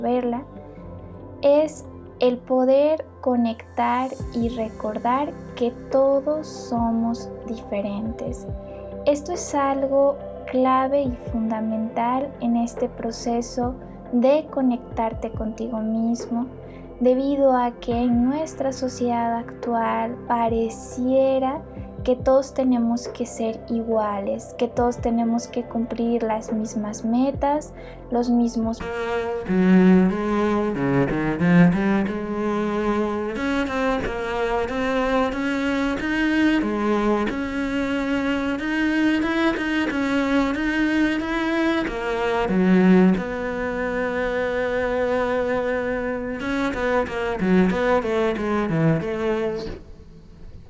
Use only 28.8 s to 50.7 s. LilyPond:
\new Staff \with { instrumentName = "cello" } { \time 4/4 \tempo 4 = 92 ais4 fis4 gis4 cis8 dis8 | f8 g8 gis2 cis'8 c'8 | ais4 c'4 cis'4 dis'4 | gis4 cis'2 dis'4 |
e'8 dis'8 cis'4 dis'4 e'4 | ais4 fis4 b2~ | b2. cis'8 b8 | ais8 fis8 b8 a8 gis8 e8 a4 | }